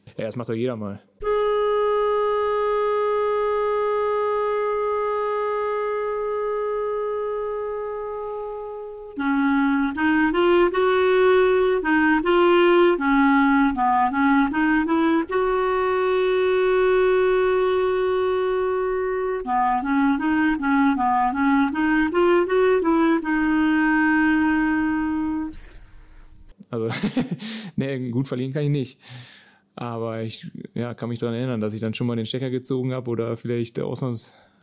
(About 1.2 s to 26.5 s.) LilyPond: \new Staff \with { instrumentName = "clarinet" } { \time 4/4 \tempo 4 = 79 gis'1~ | gis'1~ | gis'2~ gis'8 cis'4 dis'8 | f'8 fis'4. dis'8 f'4 cis'8~ |
cis'8 b8 cis'8 dis'8 e'8 fis'4.~ | fis'1 | b8 cis'8 dis'8 cis'8 b8 cis'8 dis'8 f'8 | fis'8 e'8 dis'2. | }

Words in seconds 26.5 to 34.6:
Also, nee, gut verlieren kann ich nicht. Aber ich ja, kann mich daran erinnern, dass ich dann schon mal den Stecker gezogen habe oder vielleicht aus,